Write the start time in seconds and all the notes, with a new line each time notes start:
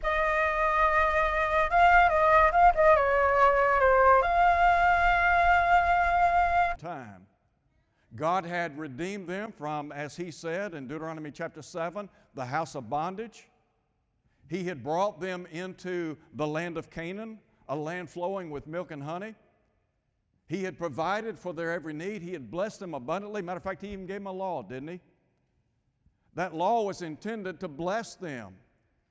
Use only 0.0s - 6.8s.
0.02 D#5
1.70 F5
2.09 D#5
2.51 F5
2.75 D#5
2.96 C#5
3.80 C5
4.22 F5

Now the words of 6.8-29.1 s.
time. God had redeemed them from, as He said in Deuteronomy chapter 7, the house of bondage. He had brought them into the land of Canaan, a land flowing with milk and honey. He had provided for their every need. He had blessed them abundantly. Matter of fact, He even gave them a law, didn't He? That law was intended to bless them.